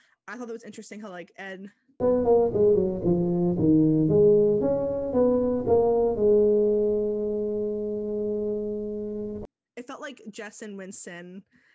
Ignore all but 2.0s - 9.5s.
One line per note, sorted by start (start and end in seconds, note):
2.00 2.24 B3
2.24 2.51 A#3
2.53 2.74 G#3
2.74 3.01 F#3
3.04 3.56 F3
3.58 4.08 D#3
4.08 4.60 G#3
4.60 5.13 C#4
5.13 5.65 B3
5.67 6.16 A#3
6.16 9.42 G#3